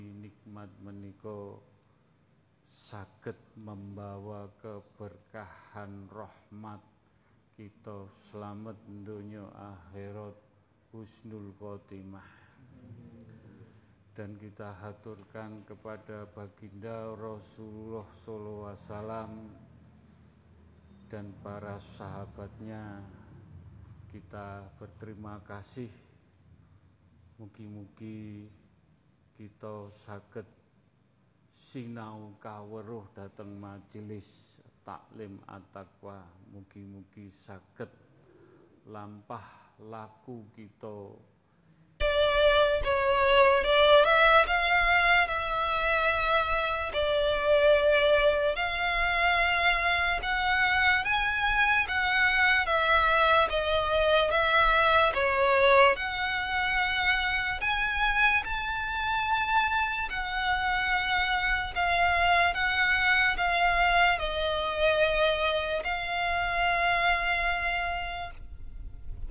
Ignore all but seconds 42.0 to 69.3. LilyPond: \new Staff \with { instrumentName = "violin" } { \time 4/4 \tempo 4 = 73 d''4 cis''4 d''8 e''8 f''4 | e''2 d''2 | f''2 fis''4 gis''4 | fis''4 e''4 dis''4 e''4 |
cis''4 fis''2 gis''4 | a''2 fis''2 | f''4 fis''4 f''4 dis''4~ | dis''4 f''2. | }